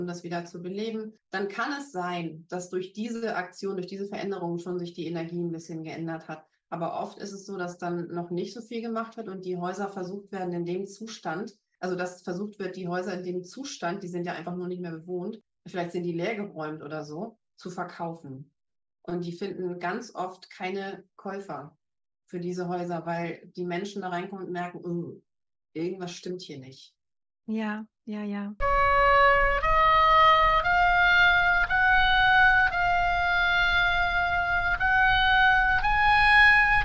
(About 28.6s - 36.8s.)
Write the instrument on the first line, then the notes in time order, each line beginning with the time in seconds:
oboe
28.60 C#5
29.61 D#5
30.63 F5
31.68 F#5
32.71 F5
34.79 F#5
35.82 G#5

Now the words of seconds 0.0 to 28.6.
um das wieder zu beleben. Dann kann es sein, dass durch diese Aktion, durch diese Veränderung schon sich die Energie ein bisschen geändert hat. Aber oft ist es so, dass dann noch nicht so viel gemacht wird und die Häuser versucht werden in dem Zustand, also dass versucht wird, die Häuser in dem Zustand, die sind ja einfach nur nicht mehr bewohnt, vielleicht sind die leergeräumt oder so, zu verkaufen. Und die finden ganz oft keine Käufer für diese Häuser, weil die Menschen da reinkommen und merken, oh, irgendwas stimmt hier nicht. Ja, ja, ja.